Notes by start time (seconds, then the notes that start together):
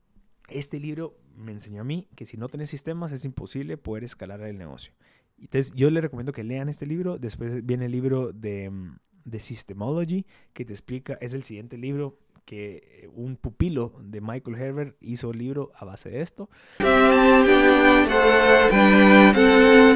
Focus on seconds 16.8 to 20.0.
16.80 C4 G4 E5
17.11 A5
17.43 B3 D4 G5
18.04 A3 A4 C5 F#5
18.70 G3 D4 B4 G5
19.33 C4 A4 F#5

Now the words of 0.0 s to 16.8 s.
este libro me enseñó a mí que si no tenés sistemas es imposible poder escalar el negocio. Entonces, yo le recomiendo que lean este libro. Después viene el libro de, mm, de Systemology, que te explica, es el siguiente libro que un pupilo de Michael Herbert hizo libro a base de esto.